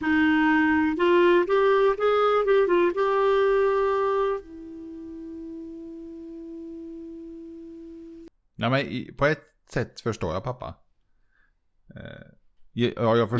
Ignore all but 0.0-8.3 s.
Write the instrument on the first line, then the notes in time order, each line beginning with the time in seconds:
clarinet
0.01 D#4
0.96 F4
1.46 G4
1.97 G#4
2.45 G4
2.67 F4
2.94 G4
4.40 E4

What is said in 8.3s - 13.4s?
Nej, men på ett sätt förstår jag pappa. Eh, Ja, jag förstår.